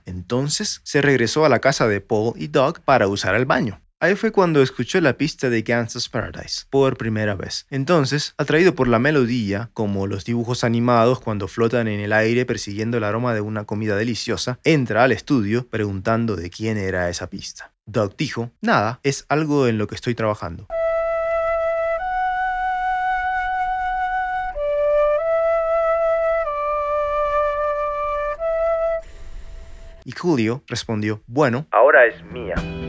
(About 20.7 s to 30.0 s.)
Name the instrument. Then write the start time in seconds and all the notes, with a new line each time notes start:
flute
20.70 E5
21.98 F#5
24.54 D5
25.17 E5
26.44 D5
28.37 E5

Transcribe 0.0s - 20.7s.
Entonces, se regresó a la casa de Paul y Doug para usar el baño. Ahí fue cuando escuchó la pista de Gangsta's Paradise por primera vez. Entonces, atraído por la melodía, como los dibujos animados cuando flotan en el aire persiguiendo el aroma de una comida deliciosa, entra al estudio preguntando de quién era esa pista. Doug dijo, nada, es algo en lo que estoy trabajando.